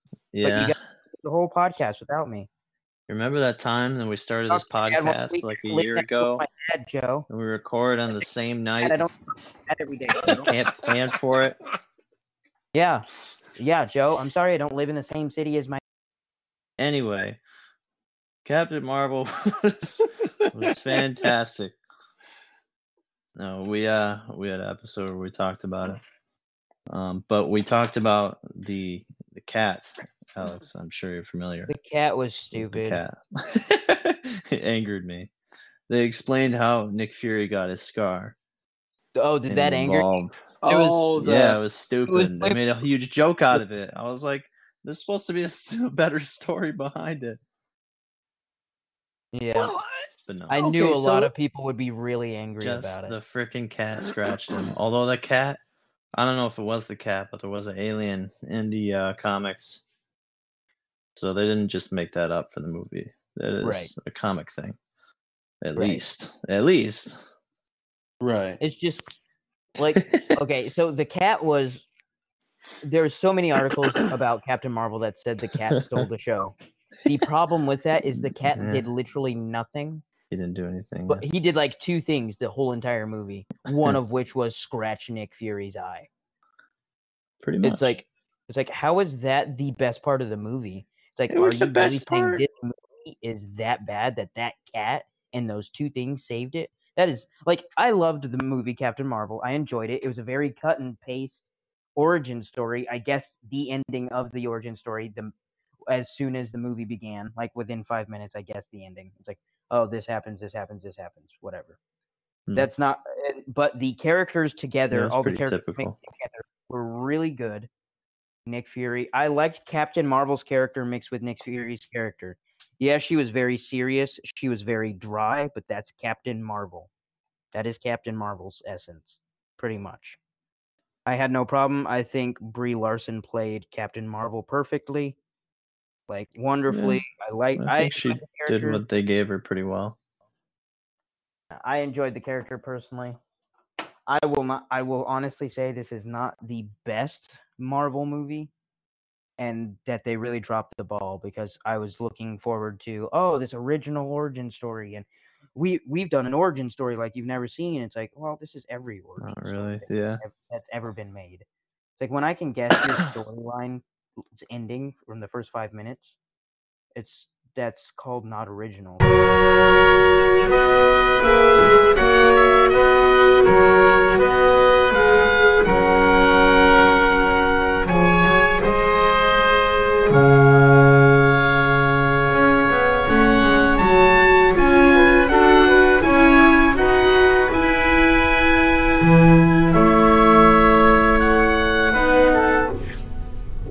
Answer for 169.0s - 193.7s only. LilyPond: <<
  \new Staff \with { instrumentName = "oboe" } { \time 4/4 \tempo 4 = 81 cis''2 dis''4 e''4 | fis''8 e''8 dis''4 cis''4 dis''4 | f''4 fis''2. | gis''4 dis''2 f''4~ |
f''2. fis''4 | a''4 gis''4 fis''4 gis''4 | fis''4 gis''2. | e''2 fis''2 | }
  \new Staff \with { instrumentName = "oboe" } { \time 4/4 ais'2 b'2 | cis''4 b'4 ais'4 b'4~ | b'4 ais'2. | cis''4 c''2 cis''4~ |
cis''1~ | cis''4. b'8 a'8 b'8 cis''4 | b'1 | cis''2. b'8 a'8 | }
  \new Staff \with { instrumentName = "viola" } { \time 4/4 fis'2. gis'4 | fis'1 | gis'4 cis'2. | gis'1~ |
gis'2. cis'4 | fis'4 f'4 fis'4 e'4 | fis'4 e'2.~ | e'2. dis'4 | }
  \new Staff \with { instrumentName = "double bass" } { \time 4/4 fis2 b4 ais8 gis8 | ais4 b4 fis4 b4 | gis4 fis2. | f8 fis8 gis2 cis4~ |
cis2 cis'8 b8 a8 gis8 | fis4 cis'4 d'4 cis'4 | dis'4 e'2 e4 | a2. b4 | }
>>